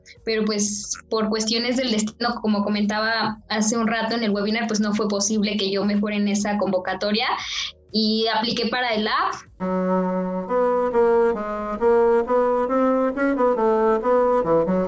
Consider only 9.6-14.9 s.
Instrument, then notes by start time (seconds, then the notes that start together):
bassoon
9.60 F#3
10.47 B3
10.92 A#3
11.33 G#3
11.79 A#3
12.26 B3
12.68 C4
13.15 C#4
13.36 B3
13.55 A3
14.02 B3
14.43 E3
14.65 F#3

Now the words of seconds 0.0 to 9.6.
pero pues por cuestiones del destino, como comentaba hace un rato en el webinar, pues no fue posible que yo me fuera en esa convocatoria y apliqué para el app